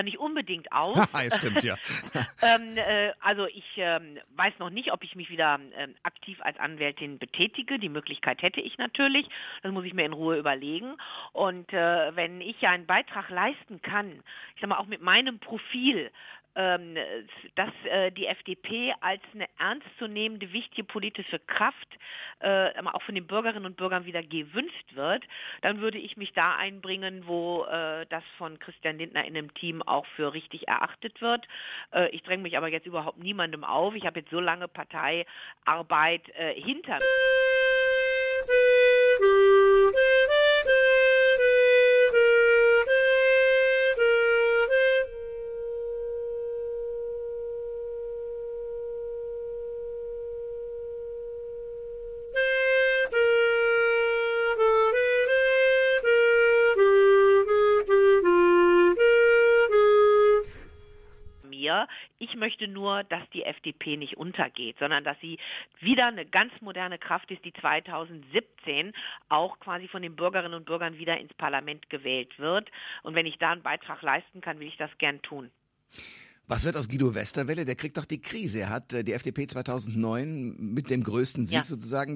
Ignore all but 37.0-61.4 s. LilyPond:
\new Staff \with { instrumentName = "clarinet" } { \time 4/4 \tempo 4 = 82 c''2 b'4 g'4 | c''8 d''8 c''4 b'4 ais'4 | c''4. ais'4 c''8 ais'4~ | ais'1~ |
ais'1~ | ais'4 c''4 ais'2 | a'8 b'8 c''4 ais'4 g'4 | gis'8 g'8 f'4 ais'4 gis'4 | }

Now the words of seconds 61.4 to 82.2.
mir. Ich möchte nur, dass die FDP nicht untergeht, sondern dass sie wieder eine ganz moderne Kraft ist, die 2017 auch quasi von den Bürgerinnen und Bürgern wieder ins Parlament gewählt wird. Und wenn ich da einen Beitrag leisten kann, will ich das gern tun. Was wird aus Guido Westerwelle? Der kriegt doch die Krise. Er hat äh, die FDP 2009 mit dem größten Sieg ja. sozusagen